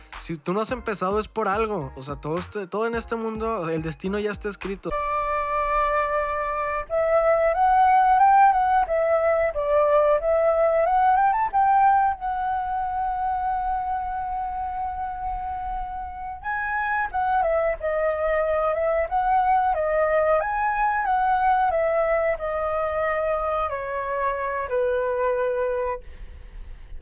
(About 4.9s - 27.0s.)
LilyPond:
\new Staff \with { instrumentName = "flute" } { \time 4/4 \tempo 4 = 91 d''2. e''4 | fis''4 g''8 fis''8 e''4 d''4 | e''4 fis''8 g''16 a''16 g''4 fis''4~ | fis''1~ |
fis''4. gis''4 fis''8 e''8 dis''8~ | dis''4 e''8 fis''4 dis''4 gis''8~ | gis''8 fis''4 e''4 dis''4.~ | dis''8 cis''4. b'2 | }